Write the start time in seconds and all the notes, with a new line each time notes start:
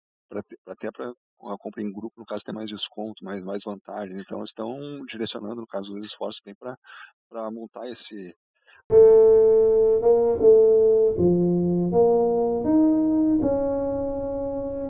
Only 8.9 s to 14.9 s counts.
8.90 A3
10.01 A#3
10.40 A3
11.17 F3
11.91 A#3
12.64 D#4
13.41 C#4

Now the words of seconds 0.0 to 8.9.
para até para a compra em grupo, no caso, ter mais desconto, mais, mais vantagens. Então, eles estão direcionando, no caso, os esforços bem para montar esse.